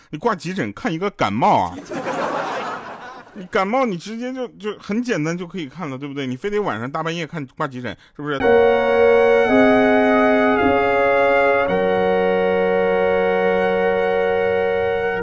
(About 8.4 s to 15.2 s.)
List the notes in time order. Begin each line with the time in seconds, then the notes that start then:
8.40 A#3 A#4 C#5 F#5
9.47 C4 G#4 D#5
10.57 C#4 C#5 F5
11.67 F#3 A#4 F#5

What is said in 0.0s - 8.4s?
你挂急诊看一个感冒啊，你感冒你直接就就很简单就可以看了，对不对？你非得晚上大半夜看挂急诊，是不是？